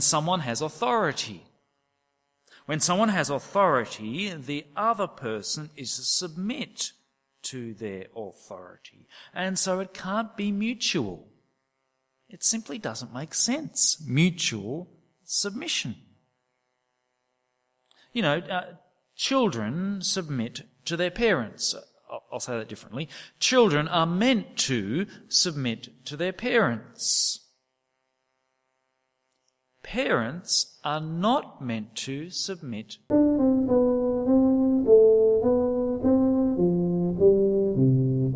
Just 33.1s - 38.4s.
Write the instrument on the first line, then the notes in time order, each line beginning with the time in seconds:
tuba
33.10 D4
33.38 C4
33.67 B3
34.25 C4
34.86 A3
35.42 B3
36.03 C4
36.57 F3
37.19 G3
37.75 C3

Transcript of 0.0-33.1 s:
someone has authority. When someone has authority, the other person is to submit to their authority. And so it can't be mutual. It simply doesn't make sense. Mutual submission. You know, uh, children submit to their parents. I'll say that differently. Children are meant to submit to their parents. Parents are not meant to submit